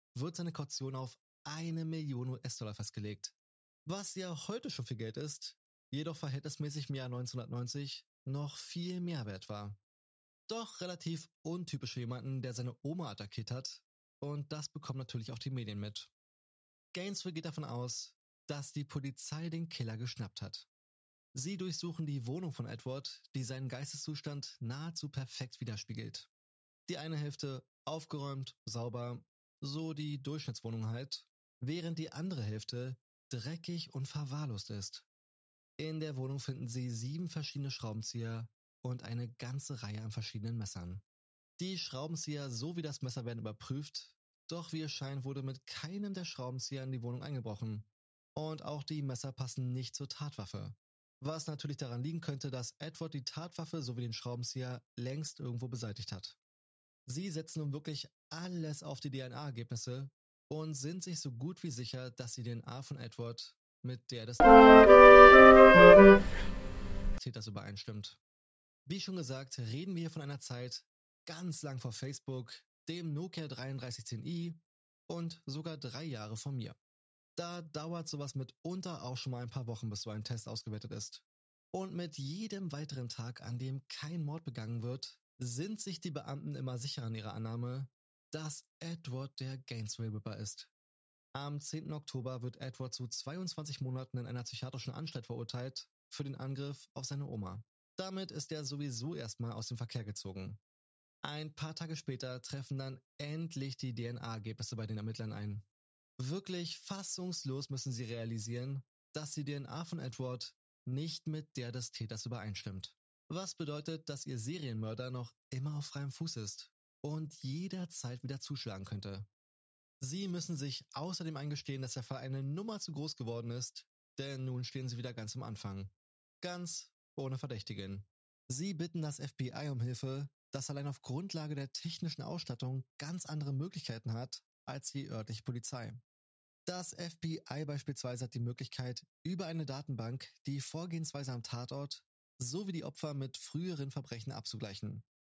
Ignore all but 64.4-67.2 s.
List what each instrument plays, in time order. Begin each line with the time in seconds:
64.40 bassoon A3, clarinet C4, oboe C5, flute F5
64.65 flute D#5
64.85 bassoon B3, clarinet G4, flute D5, oboe D5
65.31 bassoon C4, flute D#5
65.55 oboe C5
65.73 bassoon F3, clarinet G#4, flute D5
65.95 bassoon G3, clarinet G4, oboe B4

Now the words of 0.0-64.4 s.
wird seine Kaution auf eine Million US-Dollar festgelegt. Was ja heute schon viel Geld ist, jedoch verhältnismäßig im Jahr 1990 noch viel mehr wert war. Doch relativ untypisch für jemanden, der seine Oma attackiert hat, und das bekommen natürlich auch die Medien mit. Gainesville geht davon aus, dass die Polizei den Killer geschnappt hat. Sie durchsuchen die Wohnung von Edward, die seinen Geisteszustand nahezu perfekt widerspiegelt. Die eine Hälfte aufgeräumt, sauber, so die Durchschnittswohnung halt, während die andere Hälfte dreckig und verwahrlost ist. In der Wohnung finden sie sieben verschiedene Schraubenzieher und eine ganze Reihe an verschiedenen Messern. Die Schraubenzieher sowie das Messer werden überprüft Doch wie es scheint, wurde mit keinem der Schraubenzieher in die Wohnung eingebrochen. Und auch die Messer passen nicht zur Tatwaffe. Was natürlich daran liegen könnte, dass Edward die Tatwaffe sowie den Schraubenzieher längst irgendwo beseitigt hat. Sie setzen nun wirklich alles auf die DNA-Ergebnisse und sind sich so gut wie sicher, dass die DNA von Edward mit der des